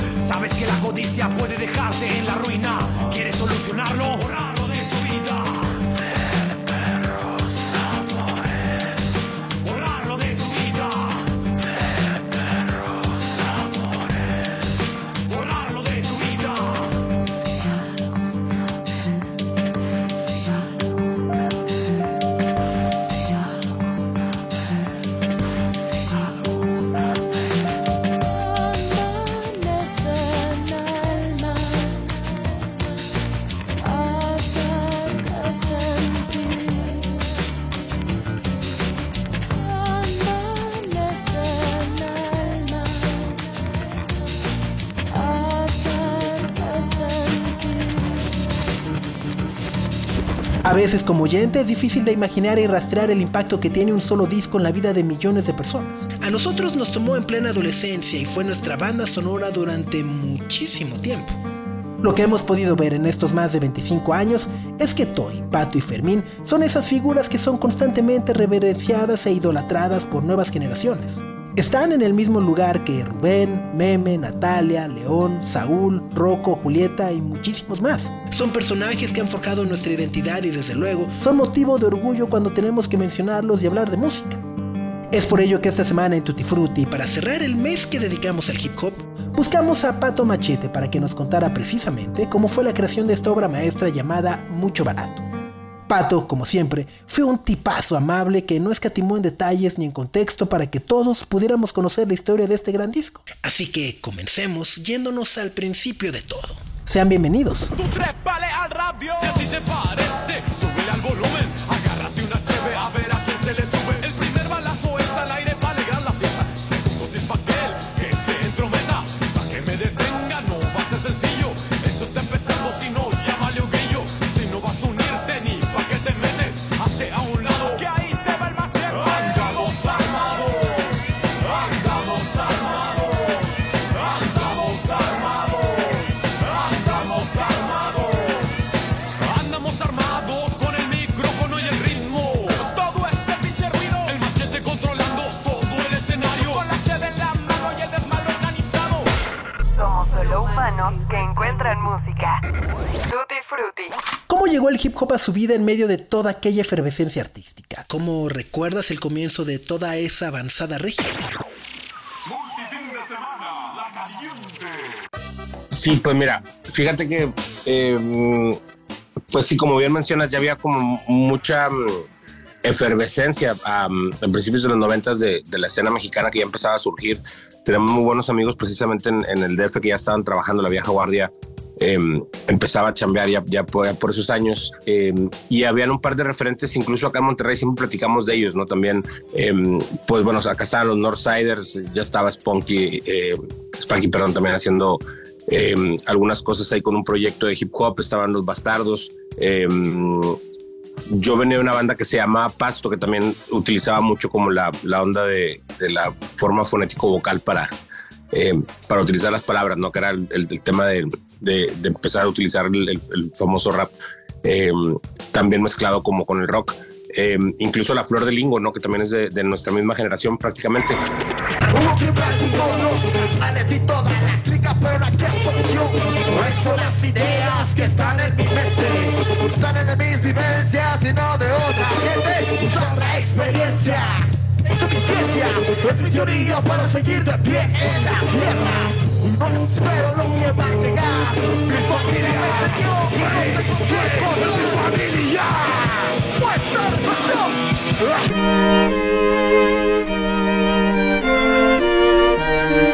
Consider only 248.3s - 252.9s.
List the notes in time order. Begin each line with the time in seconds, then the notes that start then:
248.30 G3 D#4 A#4 D#5
248.87 G#3 G#4 C5
250.06 G3 A#4 D#5
250.93 D4 G5
251.20 A3 C4 C5 F5
251.78 A#3 F4 A#4 D5
252.37 D#3 D#4 G5
252.68 D4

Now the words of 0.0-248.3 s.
Sabes que la codicia puede dejarte en la ruina. ¿Quieres solucionarlo? Veces como oyente es difícil de imaginar y rastrear el impacto que tiene un solo disco en la vida de millones de personas. A nosotros nos tomó en plena adolescencia y fue nuestra banda sonora durante muchísimo tiempo. Lo que hemos podido ver en estos más de 25 años es que Toy, Pato y Fermín son esas figuras que son constantemente reverenciadas e idolatradas por nuevas generaciones. Están en el mismo lugar que Rubén, Meme, Natalia, León, Saúl, Rocco, Julieta y muchísimos más. Son personajes que han forjado nuestra identidad y desde luego son motivo de orgullo cuando tenemos que mencionarlos y hablar de música. Es por ello que esta semana en Tutti Frutti, para cerrar el mes que dedicamos al hip hop, buscamos a Pato Machete para que nos contara precisamente cómo fue la creación de esta obra maestra llamada Mucho Barato. Pato, como siempre, fue un tipazo amable que no escatimó en detalles ni en contexto para que todos pudiéramos conocer la historia de este gran disco. Así que comencemos yéndonos al principio de todo. Sean bienvenidos. Al radio. Si a ti te parece, al volumen. Su vida en medio de toda aquella efervescencia artística? ¿Cómo recuerdas el comienzo de toda esa avanzada regia? Sí, pues mira, fíjate que, eh, pues sí, como bien mencionas, ya había como mucha mm, efervescencia am, a principios de los noventas de, la escena mexicana que ya empezaba a surgir. Tenemos muy buenos amigos precisamente en, en el DF que ya estaban trabajando la vieja guardia. Em, empezaba a chambear ya, ya, por, esos años em, y habían un par de referentes, incluso acá en Monterrey siempre platicamos de ellos, ¿no? También, em, pues bueno, acá estaban los Northsiders, ya estaba Spunky, eh, Spunky, perdón, también haciendo eh, algunas cosas ahí con un proyecto de hip hop, estaban los bastardos. eh, yo venía de una banda que se llamaba Pasto, que también utilizaba mucho como la, la onda de, de la forma fonético-vocal para, eh, para utilizar las palabras, ¿no? Que era el- el tema de, de- de empezar a utilizar el, el- famoso rap, eh, también mezclado como con el rock. Eh, incluso la flor de lingo, ¿no? Que también es de, de nuestra misma generación prácticamente. Experiencia, para seguir de pie en la tierra.